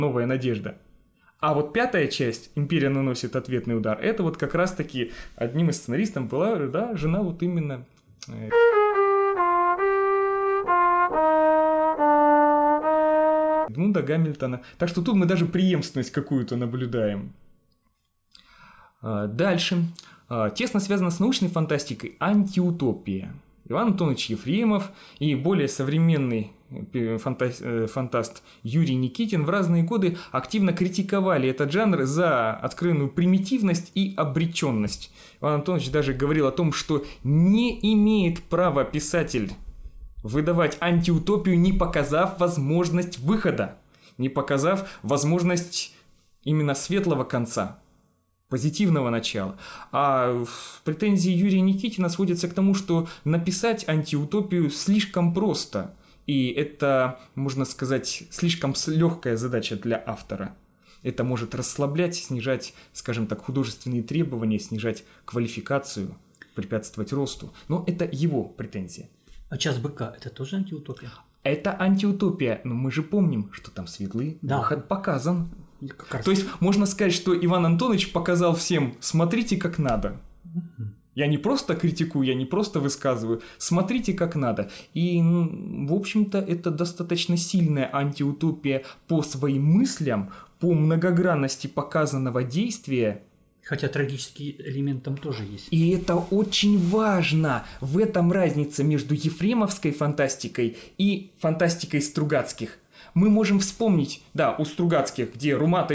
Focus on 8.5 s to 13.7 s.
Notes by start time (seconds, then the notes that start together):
8.51 A#4
8.72 G#4
8.94 G4
9.36 F4
9.78 G4
10.67 F4
11.13 D#4
11.97 D4
12.81 D#4